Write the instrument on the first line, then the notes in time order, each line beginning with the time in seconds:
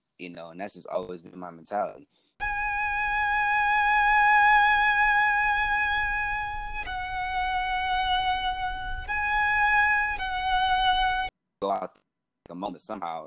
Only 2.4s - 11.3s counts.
violin
2.40 G#5
6.85 F#5
9.07 G#5
10.18 F#5